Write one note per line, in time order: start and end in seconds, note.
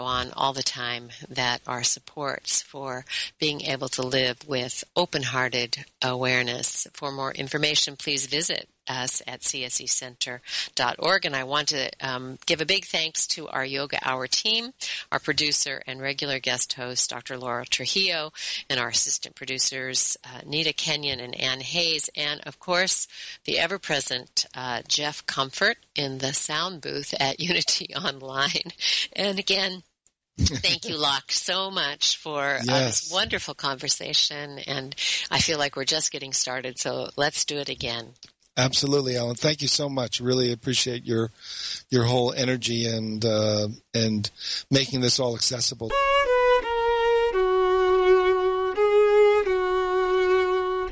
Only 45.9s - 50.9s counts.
45.90 46.26 C#5
46.26 46.61 B4
46.62 47.33 A#4
47.33 48.75 F#4
48.75 49.46 G#4
49.46 50.88 F#4